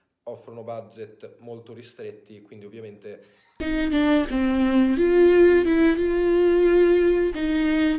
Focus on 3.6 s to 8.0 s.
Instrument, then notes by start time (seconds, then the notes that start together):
viola
3.60 D#4
3.91 D4
4.30 C4
4.97 F4
5.65 E4
5.96 F4
7.34 D#4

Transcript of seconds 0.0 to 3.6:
offrono budget molto ristretti, quindi ovviamente,